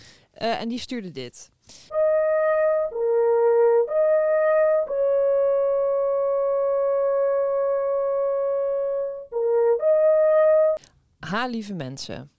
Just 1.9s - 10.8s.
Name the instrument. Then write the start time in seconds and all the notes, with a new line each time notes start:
horn
1.90 D#5
2.91 A#4
3.88 D#5
4.86 C#5
9.32 A#4
9.79 D#5